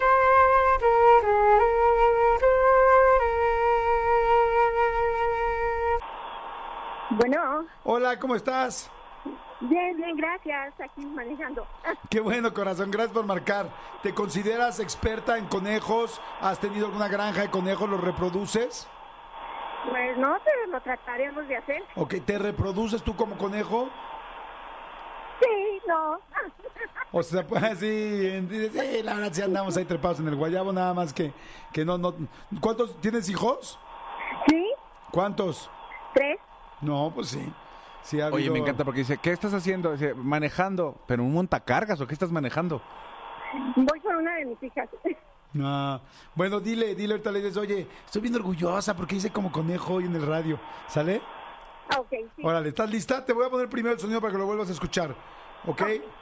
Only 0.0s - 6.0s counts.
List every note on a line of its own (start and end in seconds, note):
0.00 0.79 C5
0.81 1.21 A#4
1.22 1.58 G#4
1.58 2.38 A#4
2.41 3.19 C5
3.19 5.99 A#4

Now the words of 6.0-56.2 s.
Bueno, Hola, ¿cómo estás? bien, bien, gracias. Aquí manejando. Qué bueno, corazón, gracias por marcar. ¿Te consideras experta en conejos? ¿Has tenido alguna granja de conejos? ¿Los reproduces? Pues no, pero lo trataremos de hacer. ¿Ok? ¿Te reproduces tú como conejo? No. O sea, pues sí, sí, la verdad sí andamos ahí trepados en el guayabo, nada más que, que no, no. ¿Cuántos tienes hijos? ¿Sí? ¿Cuántos? ¿Tres? No, pues sí. Sí ha Oye, habido- me encanta porque dice, ¿qué estás haciendo? Dice, manejando, pero un montacargas o qué estás manejando? Voy por una de mis hijas. Ah, bueno, dile, dile ahorita le dices, oye, estoy bien orgullosa porque hice como conejo hoy en el radio. ¿Sale? Ah, ok, sí. Órale, ¿estás lista? Te voy a poner primero el sonido para que lo vuelvas a escuchar. ¿Ok?